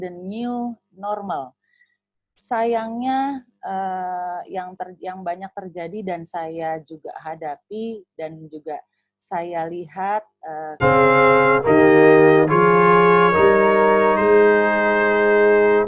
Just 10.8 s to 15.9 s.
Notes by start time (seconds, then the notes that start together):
10.80 C#3 C4 G#4 F5
11.63 D#3 A#3 G4 D#5
12.47 F3 F4 G#4 C#5
13.31 G3 D#4 A#4
14.16 G#3 G#4 C5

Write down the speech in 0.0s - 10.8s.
the new normal. Sayangnya uh, yang ter, yang banyak terjadi dan saya juga hadapi dan juga saya lihat uh,